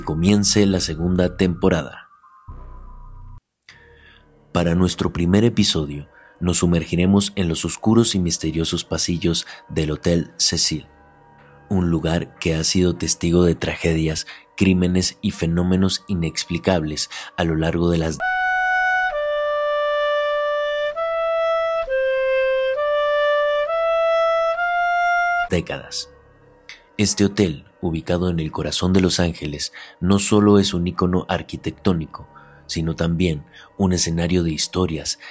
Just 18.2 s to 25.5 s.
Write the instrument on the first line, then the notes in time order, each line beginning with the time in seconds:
clarinet
18.20 F#5
19.11 D5
20.94 E5
21.87 C5
22.75 D5
23.66 E5
24.55 F5